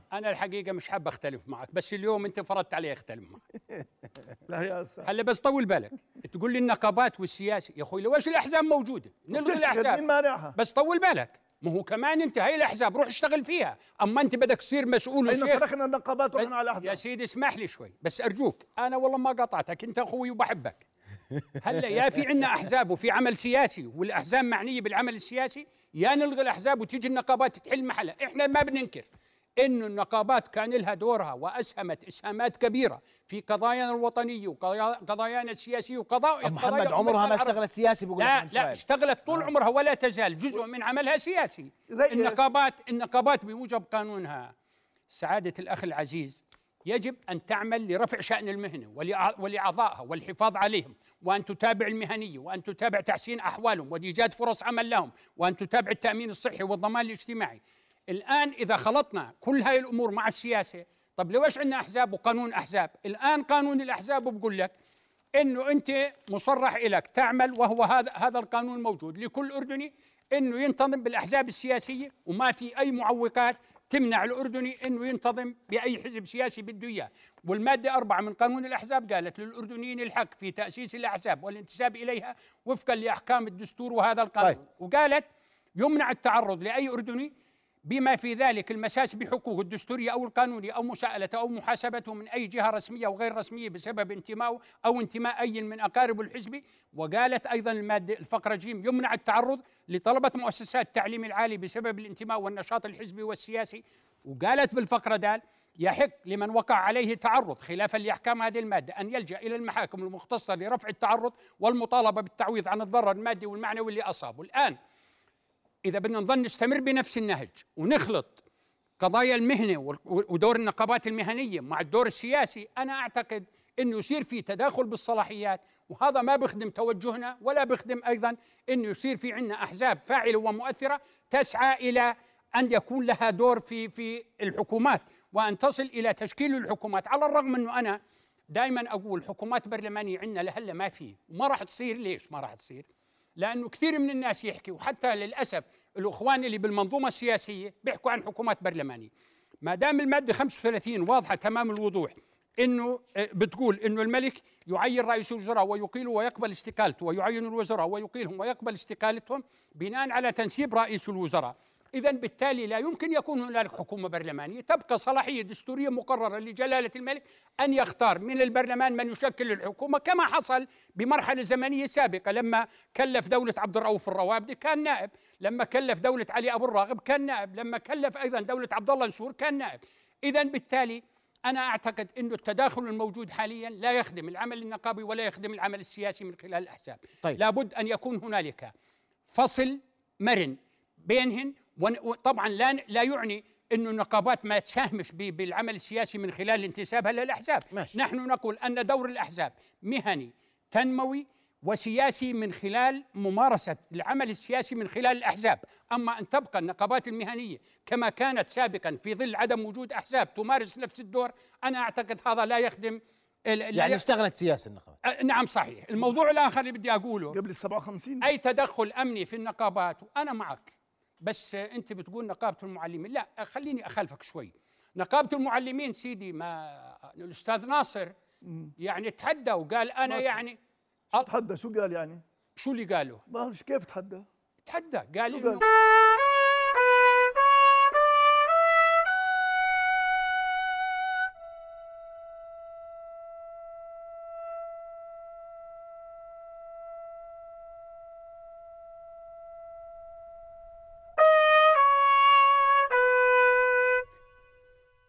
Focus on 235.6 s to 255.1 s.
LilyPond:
\new Staff \with { instrumentName = "trumpet" } { \time 4/4 \tempo 4 = 104 a'4 cis''4 b'4 cis''4 | d''4 e''4 fis''2~ | fis''2 e''2~ | e''1~ |
e''1~ | e''1~ | e''2. dis''4 | cis''2 b'2 | }